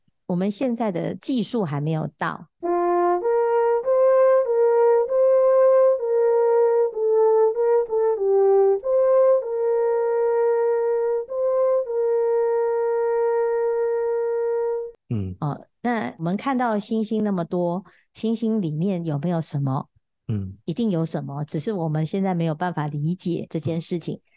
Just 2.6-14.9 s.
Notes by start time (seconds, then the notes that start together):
2.62 F4
3.21 A#4
3.84 C5
4.45 A#4
5.08 C5
5.99 A#4
6.92 A4
7.55 A#4
7.88 A4
8.17 G4
8.82 C5
9.42 A#4
11.28 C5
11.86 A#4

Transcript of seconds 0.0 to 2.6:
我们现在的技术还没有到。